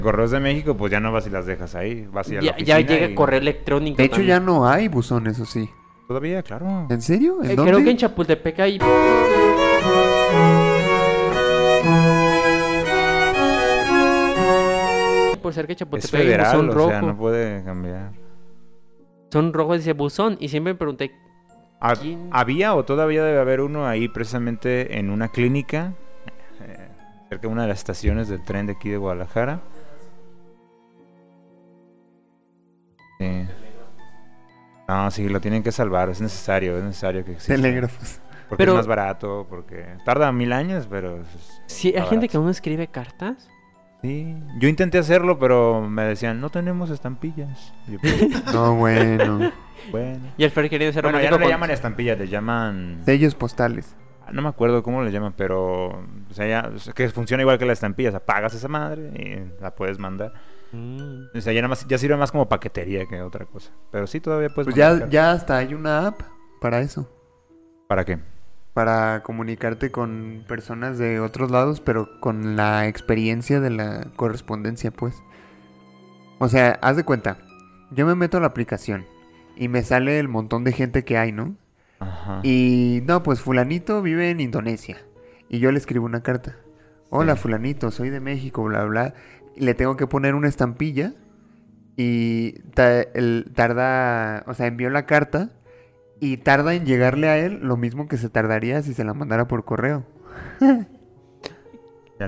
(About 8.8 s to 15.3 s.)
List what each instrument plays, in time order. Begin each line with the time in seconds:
8.80 double bass B3, saxophone D#4, violin F#4 B4
9.06 double bass A#3
9.28 double bass G#3, saxophone E4, violin G#4
9.56 violin A#4 C#5
9.80 double bass F#3, saxophone F#4, violin B4 D#5
10.30 double bass E3, saxophone G#4, violin C#5
10.80 double bass F#3, saxophone F#4, violin A#4
11.32 double bass B3, violin B4 D#5
11.80 double bass E3, saxophone E4, violin G#5
12.31 double bass E4
12.83 double bass D#4, saxophone F#4, violin F#5
13.32 double bass C#4, violin D#5 G#5
13.56 double bass B3
13.84 double bass C#4, saxophone F4, violin C#5
14.32 double bass F#3, saxophone F#4, violin A#5
14.86 violin A#4